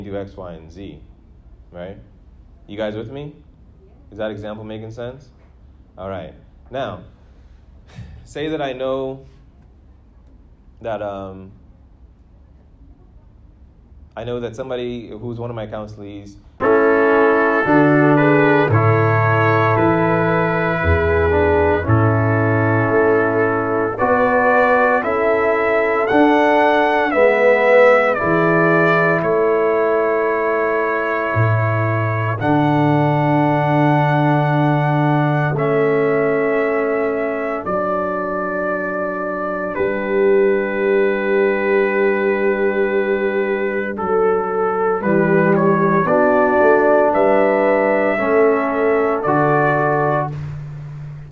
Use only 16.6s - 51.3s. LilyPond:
<<
  \new Staff \with { instrumentName = "trumpet" } { \time 4/4 \tempo 4 = 57 a'4. b'8 cis''4 b'4~ | b'4 a'2 d''4 | e''4 fis''4 e''4 d''4 | cis''2. fis''4~ |
fis''2 e''2 | d''2 b'2~ | b'2 a'4 b'8 cis''8 | d''4 e''2 d''4 | }
  \new Staff \with { instrumentName = "horn" } { \time 4/4 e'4 fis'8 gis'8 a'2 | gis'4 e'2 b'4 | a'2 b'4 gis'4 | a'1~ |
a'1~ | a'2 g'2~ | g'2 a'4 g'4 | fis'4 b'4 a'2 | }
  \new Staff \with { instrumentName = "trombone" } { \time 4/4 cis'4 d'4 e'2~ | e'8 d'8 cis'2 fis'4 | e'4 d'4 b4 e'4~ | e'2. d'4~ |
d'2 cis'2 | d'1~ | d'2. g4 | d'2 cis'4 fis'4 | }
  \new Staff \with { instrumentName = "tuba" } { \time 4/4 a4 d4 a,4 e4 | e,4 a,4 a4 b4 | cis'4 d'4 gis4 e4 | a2 a,4 d4~ |
d2 a2 | fis2 g2~ | g2 fis4 e4 | b8 a8 g4 a4 d4 | }
>>